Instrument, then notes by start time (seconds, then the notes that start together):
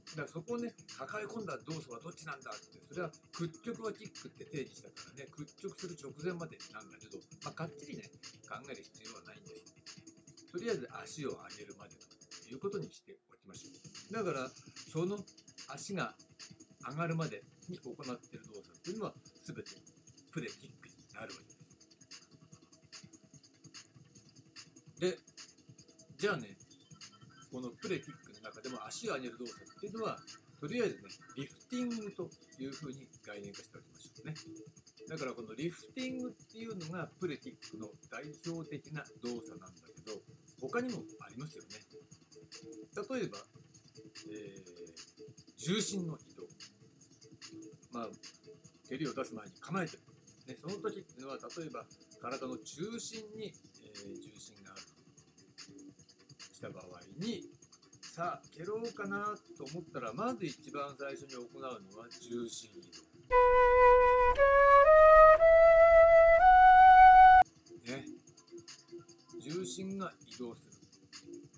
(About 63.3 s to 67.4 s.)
flute
63.30 B4
64.37 C#5
64.84 D#5
65.38 E5
66.39 F#5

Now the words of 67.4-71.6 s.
動。ね。重心が移動す